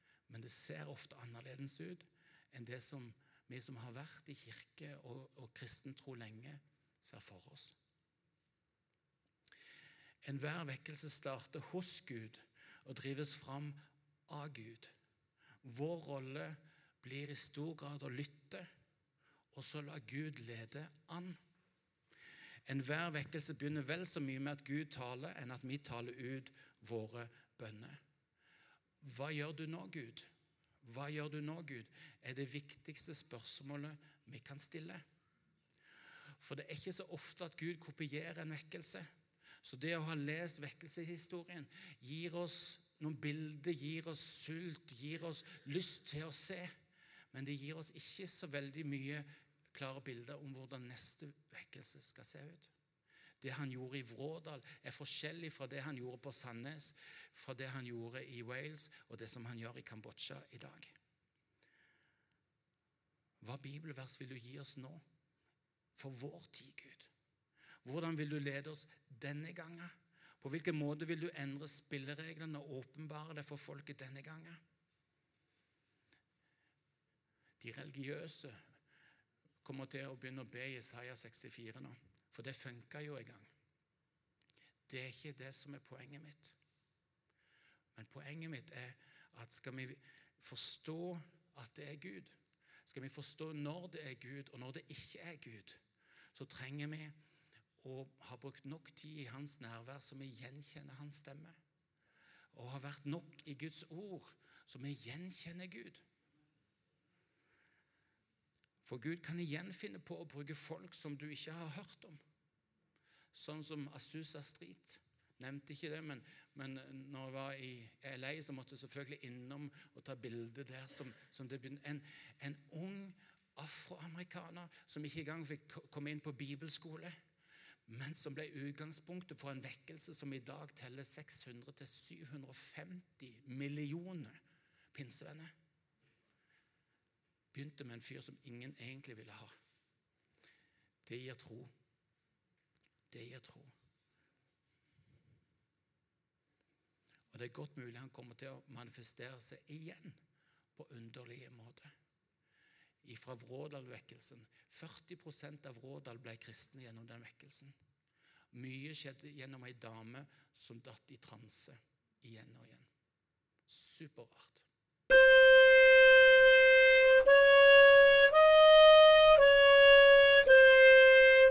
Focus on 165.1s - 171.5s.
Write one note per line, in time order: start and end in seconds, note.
165.10 167.23 C5
167.26 168.31 C#5
168.31 169.38 D#5
169.38 170.45 C#5
170.46 171.50 C5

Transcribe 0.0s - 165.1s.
men det ser ofte annerledes ut enn det som vi som har vært i kirke og, og kristen tro lenge, ser for oss. Enhver vekkelse starter hos Gud og drives fram av Gud. Vår rolle blir i stor grad å lytte, og så la Gud lede an. Enhver vekkelse begynner vel så mye med at Gud taler, enn at vi taler ut våre bønner. Hva gjør du nå, Gud? Hva gjør du nå, Gud? er det viktigste spørsmålet vi kan stille. For det er ikke så ofte at Gud kopierer en vekkelse. Så det å ha lest vekkelseshistorien gir oss noen bilder, gir oss sult, gir oss lyst til å se. Men det gir oss ikke så veldig mye klare bilder om hvordan neste vekkelse skal se ut. Det han gjorde i Vrådal, er forskjellig fra det han gjorde på Sandnes, fra det han gjorde i Wales, og det som han gjør i Kambodsja i dag. Hva bibelvers vil du gi oss nå? For vår tid, Gud. Hvordan vil du lede oss denne gangen? På hvilken måte vil du endre spillereglene og åpenbare det for folket denne gangen? De religiøse kommer til å begynne å be Isaiah 64 nå, for det funka jo en gang. Det er ikke det som er poenget mitt. Men poenget mitt er at skal vi forstå at det er Gud, skal vi forstå når det er Gud, og når det ikke er Gud, så trenger vi å ha brukt nok tid i hans nærvær så vi gjenkjenner hans stemme. Og har vært nok i Guds ord så vi gjenkjenner Gud. For Gud kan igjen finne på å bruke folk som du ikke har hørt om. Sånn som Asusa Street. nevnte ikke det, men, men når jeg var i LA, så måtte jeg selvfølgelig innom og ta bilde der. som, som det begynte. En, en ung afroamerikaner som ikke engang fikk komme inn på bibelskole, men som ble utgangspunktet for en vekkelse som i dag teller 600-750 millioner pinsevenner. Begynte med en fyr som ingen egentlig ville ha. Det gir tro. Det gir tro. Og det er godt mulig han kommer til å manifestere seg igjen på underlige måter. Fra Vrådal-vekkelsen. 40% av Vrådal ble kristne gjennom den vekkelsen. Mye skjedde gjennom ei dame som datt i transe igjen og igjen. Superrart.